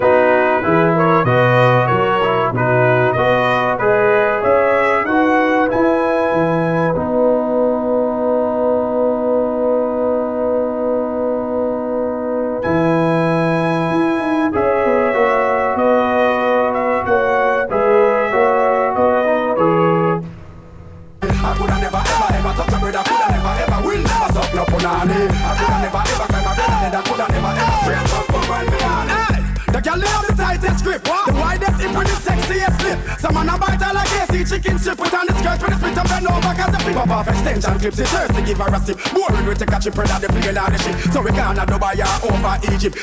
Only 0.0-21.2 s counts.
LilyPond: <<
  \new Staff \with { instrumentName = "trumpet" } { \time 4/4 \tempo 4 = 95 b'4. cis''8 dis''4 cis''4 | b'4 dis''4 b'4 e''4 | fis''4 gis''2 fis''4~ | fis''1~ |
fis''1 | gis''2. e''4~ | e''4 dis''4. e''8 fis''4 | e''2 dis''4 cis''4 | }
  \new Staff \with { instrumentName = "horn" } { \time 4/4 fis'4 gis'8 ais'8 b'4 ais'4 | fis'4 b'4 dis''4 cis''4 | b'1~ | b'1~ |
b'1~ | b'2. cis''4~ | cis''4 b'2 cis''4 | b'4 cis''4 b'2 | }
  \new Staff \with { instrumentName = "trombone" } { \time 4/4 dis'4 e'4 fis'4. e'8 | dis'4 fis'4 gis'2 | fis'4 e'2 dis'4~ | dis'1~ |
dis'1 | e'2. gis'4 | fis'1 | gis'4 fis'4. dis'8 gis'4 | }
  \new Staff \with { instrumentName = "tuba" } { \time 4/4 b4 e4 b,4 fis4 | b,4 b4 gis4 cis'4 | dis'4 e'4 e4 b4~ | b1~ |
b1 | e2 e'8 dis'8 cis'8 b8 | ais4 b2 ais4 | gis4 ais4 b4 e4 | }
>>